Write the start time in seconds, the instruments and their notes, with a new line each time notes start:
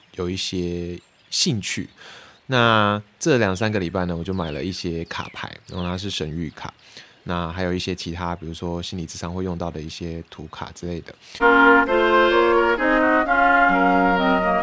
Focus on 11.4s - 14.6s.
11.40 bassoon A#3, clarinet C#4, oboe F4, flute A#4
11.86 bassoon A3, clarinet F4, flute C5, oboe C5
12.30 bassoon A#3, flute C#5
12.56 oboe A#4
12.77 bassoon C4, clarinet D#4, oboe G#4, flute D#5
13.01 oboe F#4
13.24 clarinet C#4, bassoon C#4, oboe F4, flute F5
13.68 bassoon F#3, oboe A#4
14.17 clarinet C4, flute D#5
14.43 clarinet A#3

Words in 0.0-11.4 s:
有一些兴趣。那这两三个礼拜呢，我就买了一些卡牌，然后它是神谕卡。那还有一些其他，比如说心理智商会用到的一些图卡之类的。